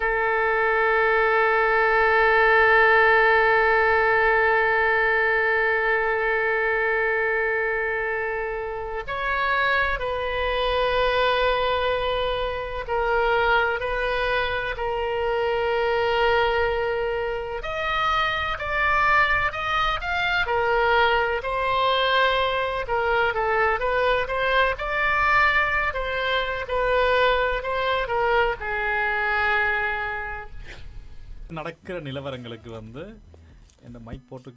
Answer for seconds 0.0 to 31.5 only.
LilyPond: \new Staff \with { instrumentName = "oboe" } { \time 4/4 \tempo 4 = 63 a'1~ | a'1~ | a'4. cis''4 b'4.~ | b'4. ais'4 b'4 ais'8~ |
ais'2~ ais'8 dis''4 d''8~ | d''8 dis''8 f''8 ais'4 c''4. | ais'8 a'8 b'8 c''8 d''4~ d''16 c''8. | b'4 c''8 ais'8 gis'2 | }